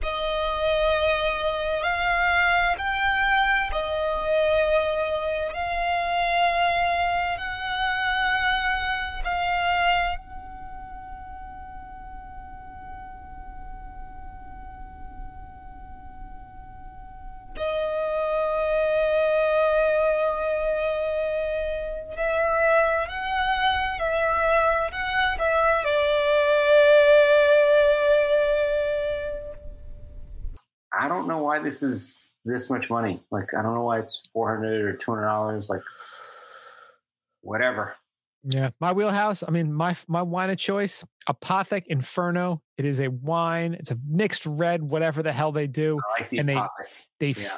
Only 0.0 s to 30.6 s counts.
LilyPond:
\new Staff \with { instrumentName = "violin" } { \time 4/4 \tempo 4 = 65 dis''2 f''4 g''4 | dis''2 f''2 | fis''2 f''4 fis''4~ | fis''1~ |
fis''2. dis''4~ | dis''1 | e''4 fis''4 e''4 fis''8 e''8 | d''1 | }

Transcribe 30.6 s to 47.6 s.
I don't know why this is this much money. Like, I don't know why it's four hundred or two hundred dollars. Like, whatever. Yeah, my wheelhouse. I mean, my my wine of choice, Apothic Inferno. It is a wine. It's a mixed red, whatever the hell they do. I like the And they-. They Yeah.